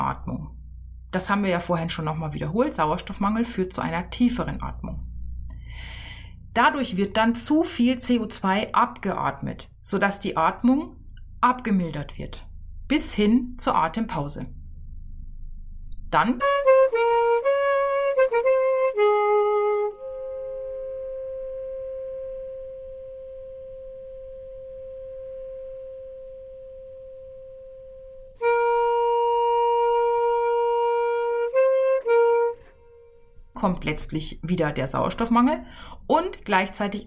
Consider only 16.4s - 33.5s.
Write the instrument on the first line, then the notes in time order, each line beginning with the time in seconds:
saxophone
16.40 C#5
16.64 C5
16.92 A#4
17.42 C#5
18.15 C5
18.31 A#4
18.43 C5
18.93 G#4
19.92 C5
28.40 A#4
31.52 C5
32.04 A#4